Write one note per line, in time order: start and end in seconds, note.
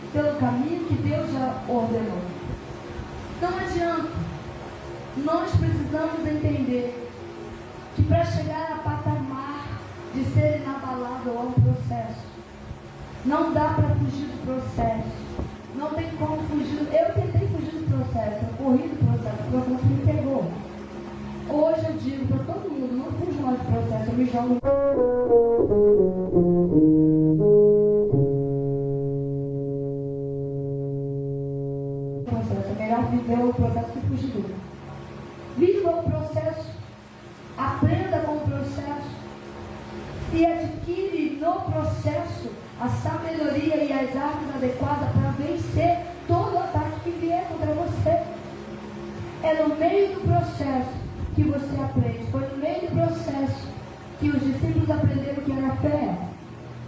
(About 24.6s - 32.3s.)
24.63 24.96 C#4
24.96 25.28 B3
25.28 25.63 A#3
25.69 25.96 G#3
25.96 26.31 F#3
26.34 26.69 F3
26.71 27.38 D#3
27.38 28.08 G#3
28.12 32.26 C#3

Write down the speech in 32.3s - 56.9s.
processo. É melhor viver o processo que fugir dele. Viva o processo, aprenda com o processo e adquire no processo a sabedoria e as armas adequadas para vencer todo ataque que vier contra você. É no meio do processo que você aprende. Foi no meio do processo que os discípulos aprenderam que era fé.